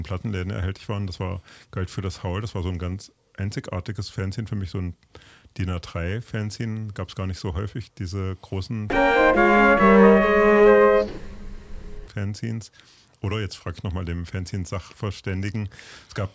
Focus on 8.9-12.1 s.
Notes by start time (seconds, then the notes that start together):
8.90 A#3 C#4 A#4 G5
9.14 D#4 C5
9.33 G#3 F4 C#5 F5
9.56 C#4
9.78 G3 A#4 E5
10.01 D#5
10.21 G#3 G#4
10.64 C5